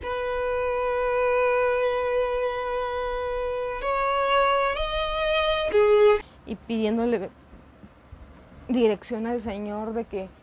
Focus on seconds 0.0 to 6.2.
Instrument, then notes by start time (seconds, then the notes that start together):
violin
0.03 B4
3.81 C#5
4.75 D#5
5.71 G#4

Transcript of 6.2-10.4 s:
y pidiéndole dirección al Señor de que